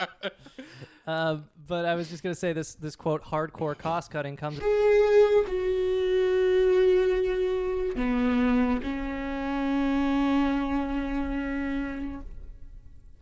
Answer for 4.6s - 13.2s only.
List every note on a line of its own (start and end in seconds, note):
4.60 5.45 G#4
5.47 7.96 F#4
7.96 8.80 B3
8.83 12.21 C#4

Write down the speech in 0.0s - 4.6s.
Um, but I was just going to say this this quote hardcore cost cutting comes